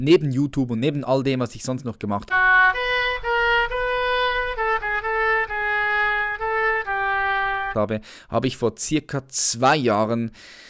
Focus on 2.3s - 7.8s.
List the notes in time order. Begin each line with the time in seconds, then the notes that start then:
2.30 F#4
2.73 B4
3.23 A#4
3.70 B4
4.56 A4
4.81 G#4
5.02 A4
5.48 G#4
6.39 A4
6.85 G4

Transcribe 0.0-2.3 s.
neben YouTube und neben all dem, was ich sonst noch gemacht